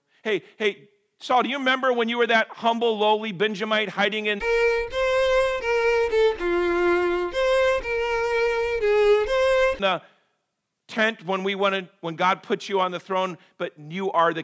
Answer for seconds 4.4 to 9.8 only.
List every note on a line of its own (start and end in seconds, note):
4.40 4.87 A#4
4.91 5.60 C5
5.60 6.09 A#4
6.10 6.35 A4
6.39 7.32 F4
7.32 7.81 C5
7.83 8.80 A#4
8.80 9.26 G#4
9.26 9.75 C5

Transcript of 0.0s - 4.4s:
Hey, hey, Saul, do you remember when you were that humble, lowly Benjamite hiding in